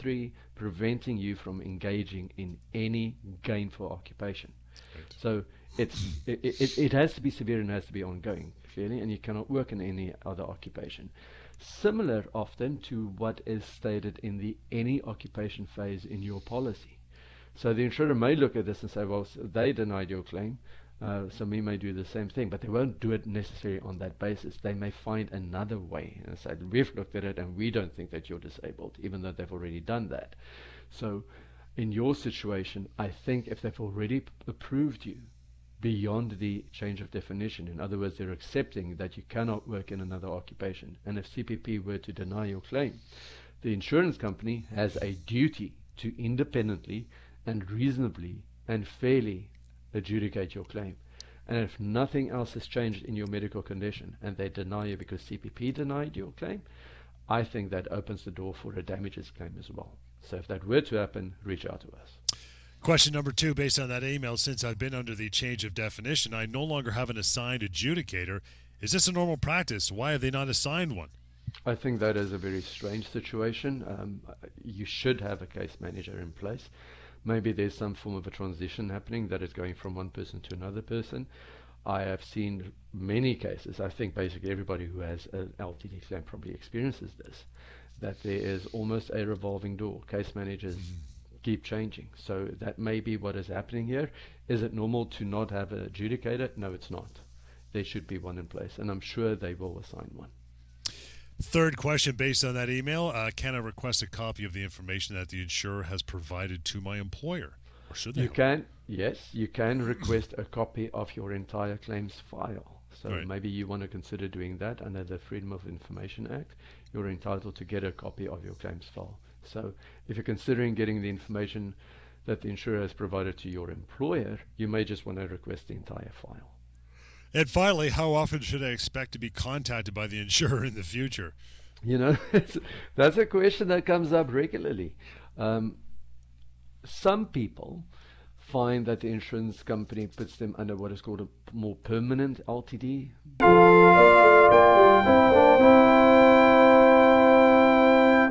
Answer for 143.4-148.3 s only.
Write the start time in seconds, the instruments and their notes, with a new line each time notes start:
143.40 tuba F3, trombone F4, horn A4, trumpet F5
143.94 tuba A#3, horn D5
144.22 tuba A3
144.51 tuba A#3, trumpet G5
144.75 tuba G3
145.04 tuba C4, trombone E4, horn C5
145.31 tuba A#3, trombone D4
145.57 tuba C4, trombone E4